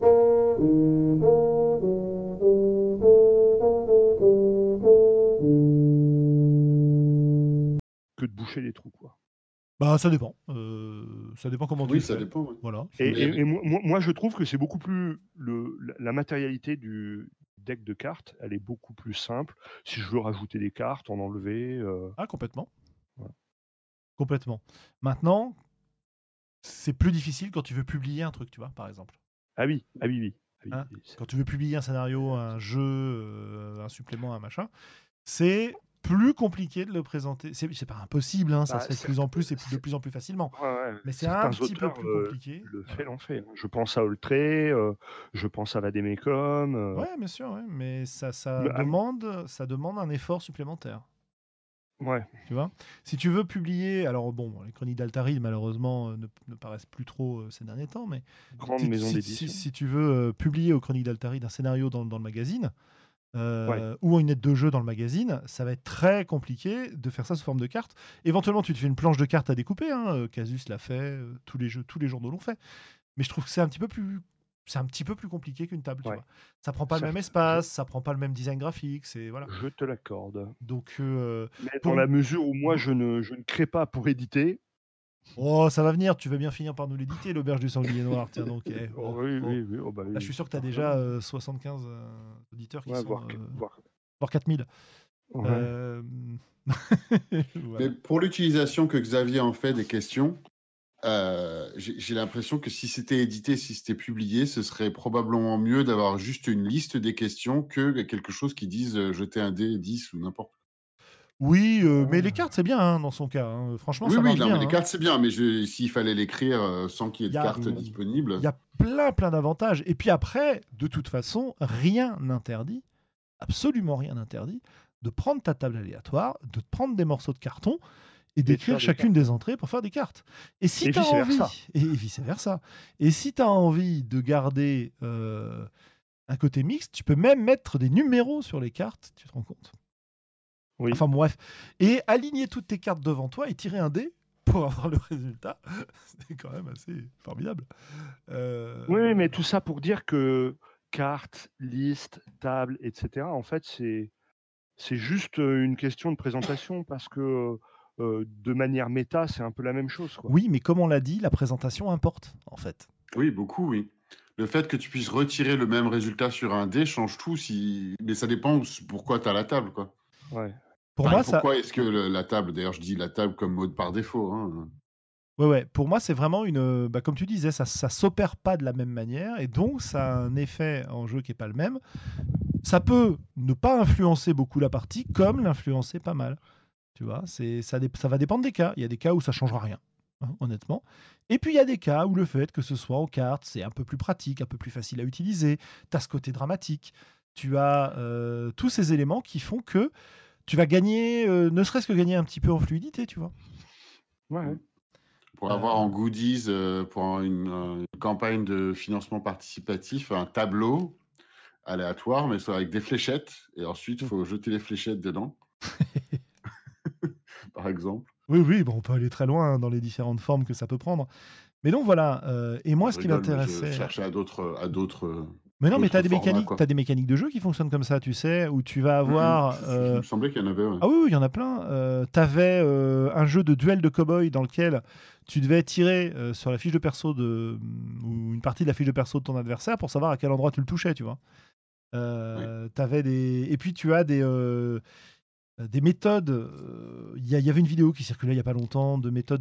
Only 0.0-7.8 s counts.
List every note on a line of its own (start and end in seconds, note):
0.01 0.59 A#3
0.59 1.19 D#3
1.21 1.80 A#3
1.80 2.40 F#3
2.40 3.00 G3
3.01 3.60 A3
3.60 3.86 A#3
3.86 4.16 A3
4.19 4.79 G3
4.82 5.39 A3
5.39 7.79 D3